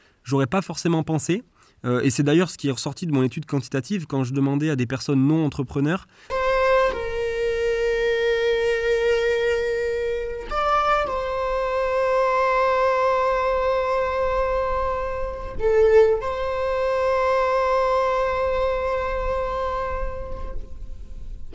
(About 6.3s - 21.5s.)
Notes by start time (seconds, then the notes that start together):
6.30 C5
6.92 A#4
10.50 D5
11.06 C5
15.59 A4
16.20 C5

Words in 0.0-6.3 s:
j'aurais pas forcément pensé, euh, et c'est d'ailleurs ce qui est ressorti de mon étude quantitative quand je demandais à des personnes non entrepreneurs,